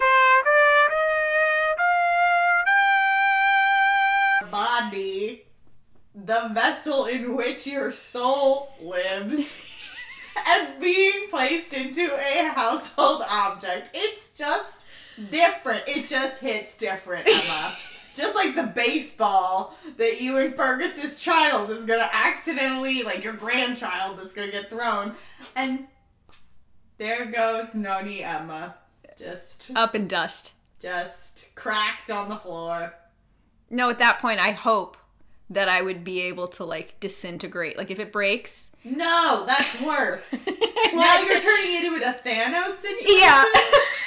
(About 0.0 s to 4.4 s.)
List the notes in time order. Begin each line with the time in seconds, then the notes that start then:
0.00 C5
0.44 D5
0.89 D#5
1.77 F5
2.65 G5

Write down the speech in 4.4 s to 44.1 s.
body, the vessel in which your soul lives, and being placed into a household object. It's just different. It just hits different, Emma. just like the baseball that you and Fergus's child is gonna accidentally, like your grandchild is gonna get thrown. And there goes Noni Emma. Just Up in dust. just cracked on the floor. No, at that point I hope that I would be able to like disintegrate. Like if it breaks. No, that's worse. now you're turning it into a Thanos situation? Yeah.